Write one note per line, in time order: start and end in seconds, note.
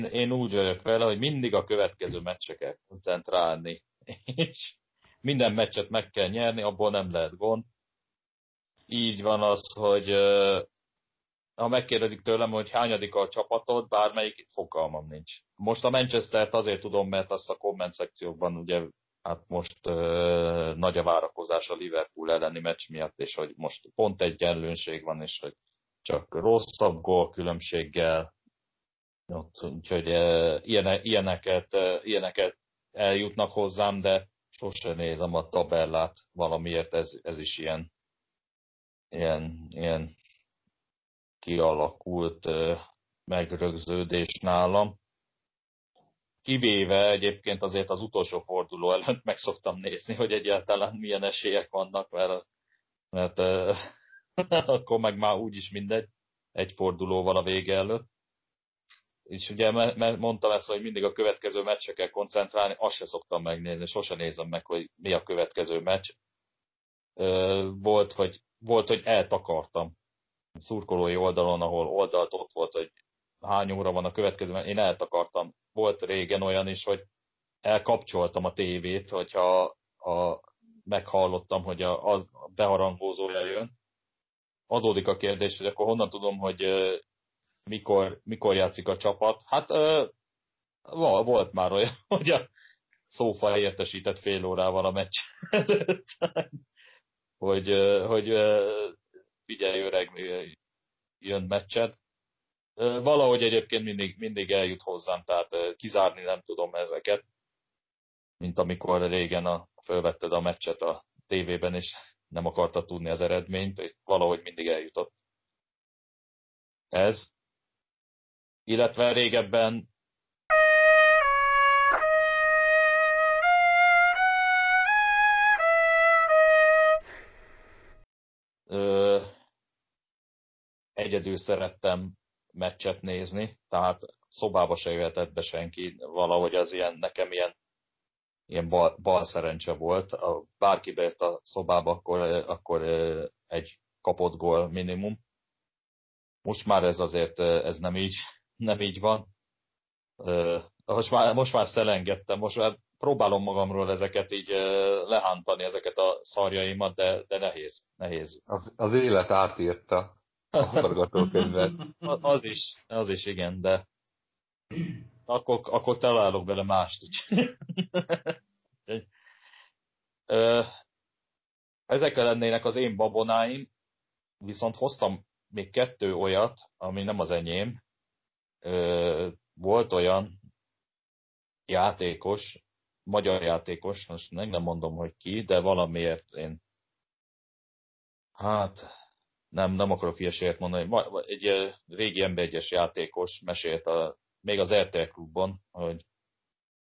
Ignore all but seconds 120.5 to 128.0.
120.50 121.21 D#5
121.21 121.93 C#5
122.00 123.41 D#5
123.41 124.14 F5
124.14 124.85 F#5
124.85 125.58 G#5
125.58 126.28 E5
126.28 127.00 D#5